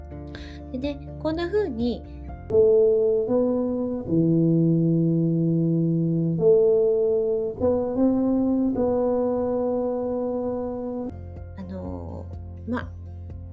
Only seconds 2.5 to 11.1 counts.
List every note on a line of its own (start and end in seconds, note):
2.50 3.27 A3
3.27 4.05 B3
4.08 6.37 E3
6.37 7.54 A3
7.60 7.95 B3
7.95 8.73 C4
8.75 11.09 B3